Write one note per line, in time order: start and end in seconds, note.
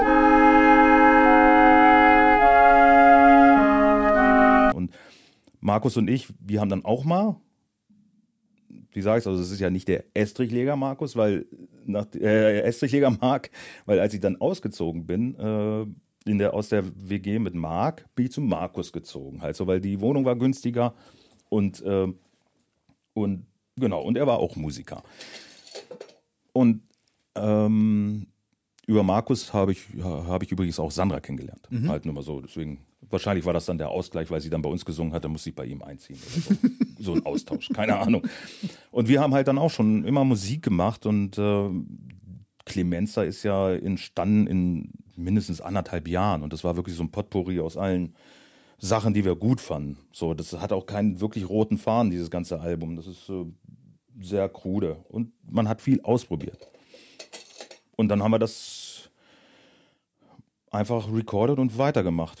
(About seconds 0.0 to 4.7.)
0.00 2.38 C4
0.00 2.37 D#4
0.00 4.12 G#4
0.00 1.21 G#5
1.23 2.39 F#5
2.39 3.55 C#4
2.39 4.13 C#4
2.39 3.56 F5
3.55 4.72 G#3
3.55 4.72 D#5
4.13 4.72 C4
4.13 4.72 F#4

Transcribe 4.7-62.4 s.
Und Markus und ich, wir haben dann auch mal, wie sage ich also es ist ja nicht der Estrichleger Markus, weil nach äh, Estrichleger Mark, weil als ich dann ausgezogen bin, äh, in der, aus der WG mit Mark, bin ich zu Markus gezogen. Halt so, weil die Wohnung war günstiger und, äh, und genau, und er war auch Musiker. Und ähm, über Markus habe ich, habe ich übrigens auch Sandra kennengelernt. Mhm. Halt nur mal so. Deswegen, wahrscheinlich war das dann der Ausgleich, weil sie dann bei uns gesungen hat, dann musste ich bei ihm einziehen. So. so. ein Austausch, keine Ahnung. Und wir haben halt dann auch schon immer Musik gemacht und äh, Clemenza ist ja entstanden in mindestens anderthalb Jahren und das war wirklich so ein Potpourri aus allen Sachen, die wir gut fanden. So, das hat auch keinen wirklich roten Faden, dieses ganze Album. Das ist äh, sehr krude und man hat viel ausprobiert. Und dann haben wir das einfach recorded und weitergemacht.